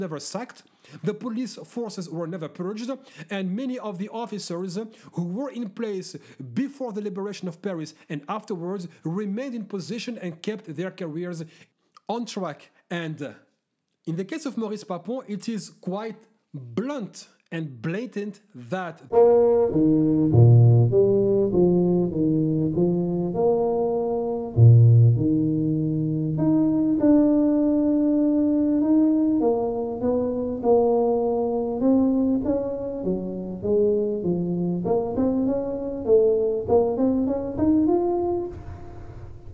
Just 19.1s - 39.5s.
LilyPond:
\new Staff \with { instrumentName = "tuba" } { \time 4/4 \tempo 4 = 99 ais4 dis4 ais,4 g4 | f4 dis4 f4 ais4~ | ais4 ais,4 dis2 | dis'4 d'2. |
dis'4 ais4 b4 ais4~ | ais4 c'4 cis'4 fis4 | gis4 f4 ais8 c'8 cis'4 | a4 ais8 c'8 cis'8 dis'8 f'4 | }